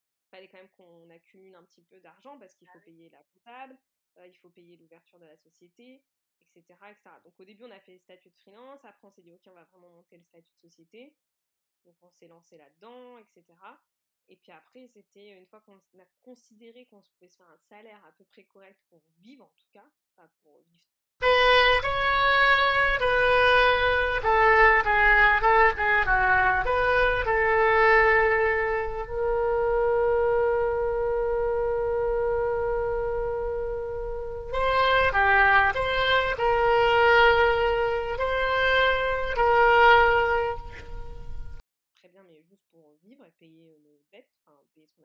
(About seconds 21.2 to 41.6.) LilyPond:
\new Staff \with { instrumentName = "oboe" } { \time 4/4 \tempo 4 = 99 b'4 cis''2 b'4~ | b'4 a'4 gis'4 a'8 gis'8 | fis'4 b'4 a'2~ | a'4 ais'2.~ |
ais'1~ | ais'2 c''4 g'4 | c''4 ais'2. | c''2 ais'2 | }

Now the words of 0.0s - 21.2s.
fallait quand même qu'on accumule un petit peu d'argent parce qu'il Ah faut oui. payer la comptable, euh, il faut payer l'ouverture de la société, etc., etc. Donc au début, on a fait le statut de freelance. Après, on s'est dit ok, on va vraiment monter le statut de société. Donc on s'est lancé là-dedans, etc. Et puis après, c'était une fois qu'on a considéré qu'on pouvait se faire un salaire à peu près correct pour vivre, en tout cas, pas pour vivre